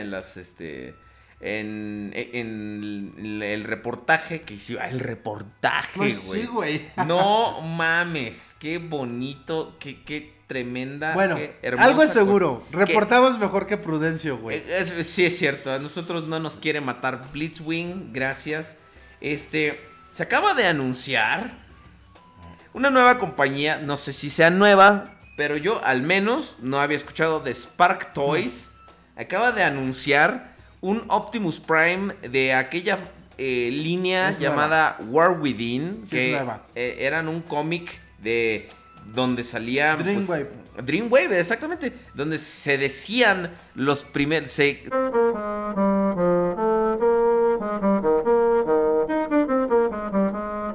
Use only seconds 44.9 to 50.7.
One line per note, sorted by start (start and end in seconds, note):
44.91 45.11 C4
45.12 45.33 A#3
45.33 45.74 G#3
45.74 46.15 G3
46.15 46.55 F3
46.55 46.97 A3
46.99 47.59 A#3
47.59 47.80 G#3
47.81 48.01 G3
48.02 48.22 D#3
48.24 48.64 A#3
48.64 49.06 D#3
49.07 49.28 D#4
49.29 49.47 D4
49.47 49.67 C4
49.69 49.90 A#3
49.90 50.11 G#3
50.11 50.32 G3
50.32 50.73 G#3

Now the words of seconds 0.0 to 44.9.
en las, este, en, en el reportaje que ah, el reportaje, Pues güey. sí, güey. No mames, qué bonito, qué, qué tremenda, Bueno, qué hermosa algo es seguro. Reportamos mejor que Prudencio, güey. Eh, es- sí, es cierto. A nosotros no nos quiere matar Blitzwing. Gracias. Este. Se acaba de anunciar. Una nueva compañía. No sé si sea nueva. Pero yo al menos no había escuchado de Spark Toys. Acaba de anunciar un Optimus Prime de aquella eh, línea Es nueva. llamada War Within. Sí, que es nueva. eh, eran un cómic de donde salía pues, Dreamwave. Dreamwave, exactamente. Donde se decían los primeros. Se,